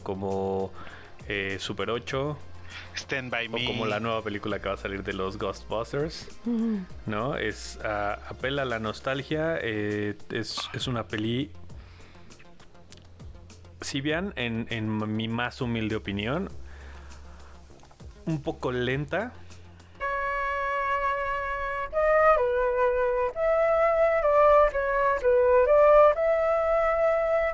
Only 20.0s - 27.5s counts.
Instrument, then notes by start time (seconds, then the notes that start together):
flute
20.00 C#5
21.92 D#5
22.36 B4
23.34 E5
24.22 D5
24.72 C#5
25.22 B4
25.66 D5
26.15 E5